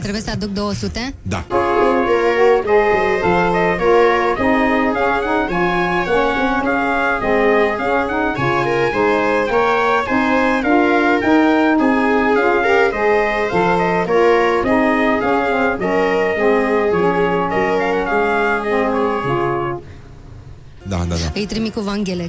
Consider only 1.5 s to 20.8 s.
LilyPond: <<
  \new Staff \with { instrumentName = "trumpet" } { \time 4/4 \tempo 4 = 105 cis''2 dis''4 f''8 dis''8 | cis''4 dis''4 f''8 fis''8 gis''4 | fis''4 f''4 dis''4 f''8 fis''8 | gis''2 g''4 gis''4 |
f''4 g''4 gis''4 f''4 | dis''4 f''8 dis''8 cis''4 dis''4 | f''4 dis''2 cis''4 | dis''8 f''16 fis''16 f''4 dis''8 cis''4. | }
  \new Staff \with { instrumentName = "viola" } { \time 4/4 gis'4 ais'4 c''2 | ais'4 gis'2 cis''4~ | cis''4 gis'2. | cis''8 ais'8 c''4 cis''4 c''4 |
ais'2 gis'4. ais'8 | c''2 ais'4 gis'4~ | gis'4 ais'4 gis'2 | ais'4 gis'2. | }
  \new Staff \with { instrumentName = "saxophone" } { \time 4/4 f'4. fis'8 gis'4 a'4 | f'4 dis'4 cis'8 dis'8 f'4 | cis'2 c'4 cis'8 dis'8 | f'4 dis'4 ais'4 dis'4 |
f'4 dis'2 f'8 g'8 | gis'4 a'4 f'4 dis'4 | cis'8 c'8 cis'4 c'4 cis'4~ | cis'2 c'4 f'4 | }
  \new Staff \with { instrumentName = "tuba" } { \time 4/4 cis'8 c'8 ais4 gis8 fis8 f4 | ais4 c'4 cis'4 f4 | ais8 c'8 cis'4 gis4 cis'4 | cis4 gis4 ais4 c'4 |
d'4 dis'4 c'4 cis'4 | gis4 f4 ais4 c'4 | cis'4 fis4 gis4 f4 | fis4 gis2 cis4 | }
>>